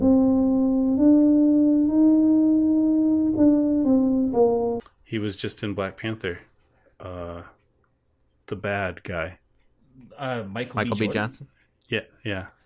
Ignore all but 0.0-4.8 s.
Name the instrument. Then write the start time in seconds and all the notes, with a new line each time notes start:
tuba
0.00 C4
0.97 D4
1.88 D#4
3.37 D4
3.84 C4
4.33 A#3